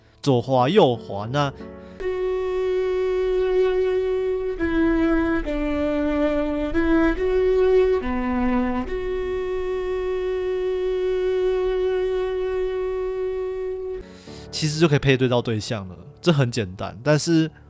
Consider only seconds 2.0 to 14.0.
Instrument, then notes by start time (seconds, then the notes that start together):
viola
2.00 F#4
4.58 E4
5.44 D4
6.73 E4
7.16 F#4
8.00 B3
8.87 F#4